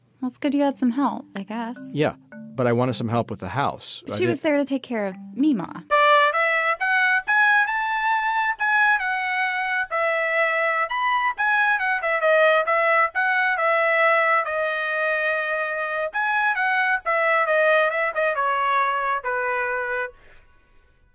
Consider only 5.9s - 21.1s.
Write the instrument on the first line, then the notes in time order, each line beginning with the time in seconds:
trumpet
5.90 D5
6.33 E5
6.79 F#5
7.26 G#5
7.67 A5
8.58 G#5
8.99 F#5
9.90 E5
10.89 B5
11.37 G#5
11.79 F#5
12.02 E5
12.21 D#5
12.66 E5
13.14 F#5
13.57 E5
14.44 D#5
16.13 G#5
16.55 F#5
17.05 E5
17.46 D#5
17.90 E5
18.14 D#5
18.35 C#5
19.23 B4